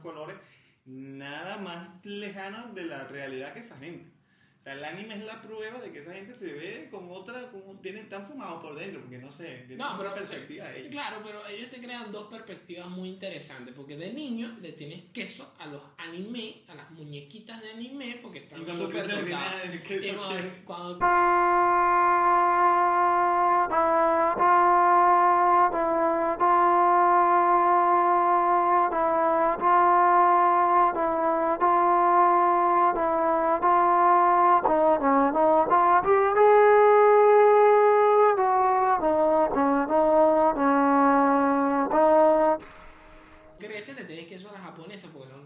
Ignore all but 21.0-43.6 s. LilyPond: \new Staff \with { instrumentName = "trombone" } { \time 4/4 \tempo 4 = 89 f'1 | e'4 f'2 e'4 | f'2.~ f'8. e'16~ | e'8. f'2 e'4 f'16~ |
f'4.~ f'16 e'4 f'4~ f'16~ | f'16 dis'8 cis'8 dis'8 f'8 g'8 gis'4~ gis'16~ | gis'4.~ gis'16 fis'4 dis'8. cis'8 | dis'4 cis'2 dis'4 | }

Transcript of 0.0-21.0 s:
colores, nada más lejano de la realidad que esa gente. O sea, el anime es la prueba de que esa gente se ve con otra, con, tienen tan fumados por dentro, porque no sé, tienen No, pero perspectiva de ellos. Claro, pero ellos te crean dos perspectivas muy interesantes, porque de niño le tienes queso a los anime, a las muñequitas de anime, porque están Y cuando le dotadas. queso Y cuando, cuando